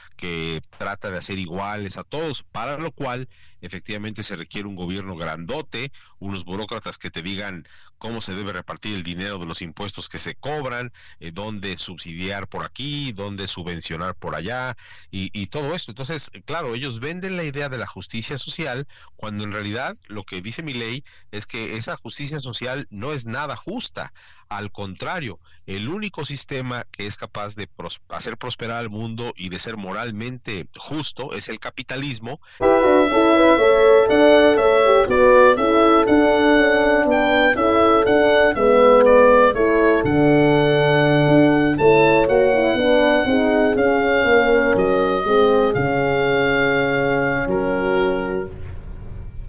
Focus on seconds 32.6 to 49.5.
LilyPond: <<
  \new Staff \with { instrumentName = "oboe" } { \time 4/4 \tempo 4 = 121 e''2. fis''4 | e''4 d''4 e''4 fis''4~ | fis''4 g''4 e''4 fis''4 | e''4 d''4 cis''4 fis''4~ |
fis''2~ fis''8 a''4 fis''8~ | fis''2~ fis''8 f''4.~ | f''8 dis''2 f''4.~ | f''2 ais'2 | }
  \new Staff \with { instrumentName = "horn" } { \time 4/4 b'4 a'8 b'8 cis''4 d''4 | cis''4 b'4 a'2~ | a'4 b'4 a'2 | b'2 a'2~ |
a'2~ a'8 cis''4.~ | cis''8 b'4 gis'2 ais'8~ | ais'4. gis'2~ gis'8~ | gis'2 fis'2 | }
  \new Staff \with { instrumentName = "horn" } { \time 4/4 g'8 fis'8 e'4 a'2~ | a'8 g'8 fis'4 e'4 d'4~ | d'2 e'4 d'4 | b2 e'4 d'4~ |
d'2~ d'8 e'4 fis'8 | e'8 d'4 dis'4 cis'4.~ | cis'4. c'4 cis'4.~ | cis'1 | }
  \new Staff \with { instrumentName = "tuba" } { \time 4/4 e'8 d'8 cis'4 a4 d'4 | a4 b4 cis'4 d'4 | cis'4 b4 cis'4 d'4 | gis2 a4 d4~ |
d4. d'4 a4 ais8~ | ais8 b4 c'4 cis'4 ais8~ | ais8 fis4 gis4 cis4.~ | cis2 fis2 | }
>>